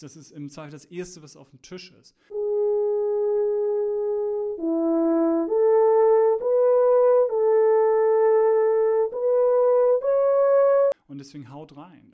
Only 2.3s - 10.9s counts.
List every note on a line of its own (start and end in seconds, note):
2.30 4.57 G#4
4.57 5.47 E4
5.47 6.38 A4
6.40 7.29 B4
7.29 9.11 A4
9.12 10.01 B4
10.01 10.92 C#5